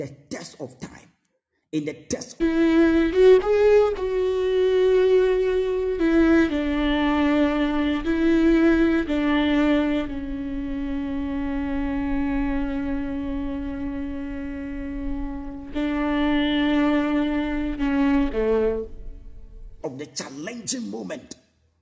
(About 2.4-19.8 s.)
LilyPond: \new Staff \with { instrumentName = "viola" } { \time 4/4 \tempo 4 = 117 e'4. fis'8 gis'4 fis'4~ | fis'2. e'4 | d'2. e'4~ | e'4 d'2 cis'4~ |
cis'1~ | cis'1~ | cis'2 d'2~ | d'2 cis'4 a4 | }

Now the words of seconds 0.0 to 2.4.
the test of time, in the test